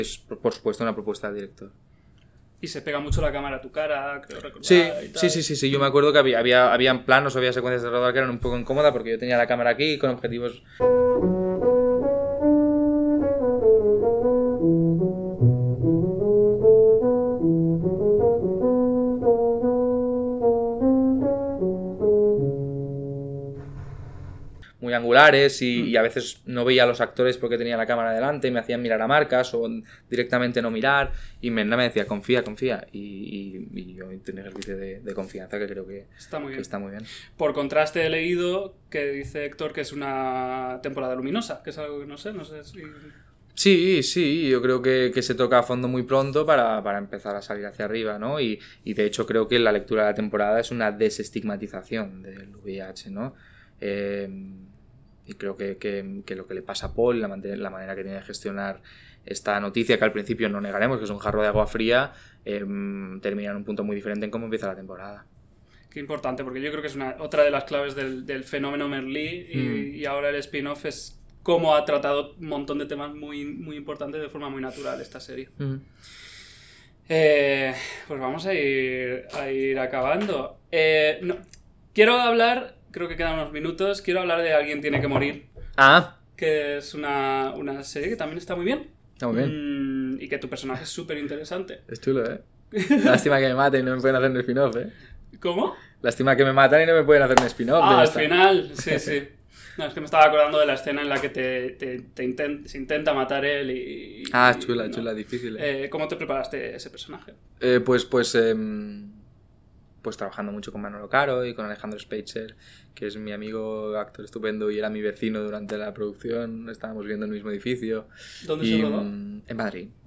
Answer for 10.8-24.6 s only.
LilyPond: \new Staff \with { instrumentName = "tuba" } { \time 4/4 \tempo 4 = 150 b4 fis4 b4 cis'4 | d'2 cis'8 b8 a8 gis8 | ais8 b4 e4 fis4 b,8~ | b,8 e8 fis8 gis4 a4 b8~ |
b8 e4 fis8 gis8 ais8 fis8 b8~ | b4 ais4 b2 | ais4 c'4 cis'4 fis4 | gis4 cis2. | }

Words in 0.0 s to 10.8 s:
es, por por supuesto, una propuesta del director. Y se pega mucho la cámara a tu cara, creo recordar. Sí, y tal. sí, sí, sí, sí, yo me acuerdo que había, había, habían planos había secuencias de rodar que eran un poco incómodas porque yo tenía la cámara aquí con objetivos